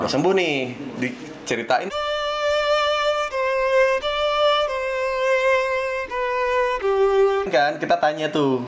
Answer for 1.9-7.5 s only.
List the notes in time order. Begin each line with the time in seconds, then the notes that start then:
1.90 D5
3.30 C5
4.01 D5
4.67 C5
6.10 B4
6.81 G4